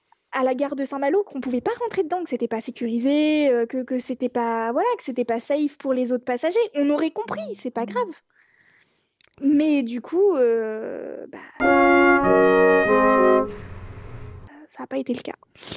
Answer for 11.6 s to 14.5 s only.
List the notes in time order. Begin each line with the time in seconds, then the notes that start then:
11.60 C#4 F4 F5
12.22 F#3 A#4 D#5
12.85 G#3 C4 G#4
13.15 F#4